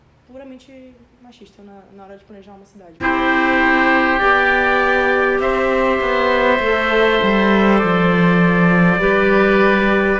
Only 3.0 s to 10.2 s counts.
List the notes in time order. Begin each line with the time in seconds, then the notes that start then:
3.00 C4 E4 G4 C5
4.18 B3 G4 D5
5.39 C4 C5 E5
6.00 B3
6.59 A3 A4
7.22 G3
7.79 F3 D5
8.99 G3 G4 B4